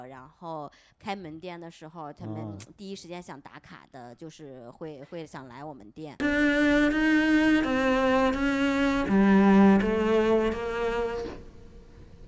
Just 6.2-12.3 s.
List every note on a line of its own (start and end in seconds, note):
6.20 6.91 D4
6.91 7.63 D#4
7.64 8.33 C4
8.33 9.05 C#4
9.08 9.80 G3
9.81 10.52 A3
10.52 11.24 A#3